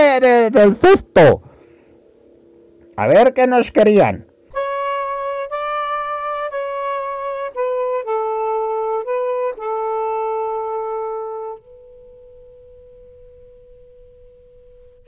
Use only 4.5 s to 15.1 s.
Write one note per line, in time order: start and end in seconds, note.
4.53 5.49 C#5
5.49 6.50 D5
6.50 7.50 C#5
7.54 8.04 B4
8.04 9.04 A4
9.04 9.54 B4
9.56 11.58 A4
11.58 15.07 B4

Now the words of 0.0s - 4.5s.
de, del susto. A ver qué nos querían.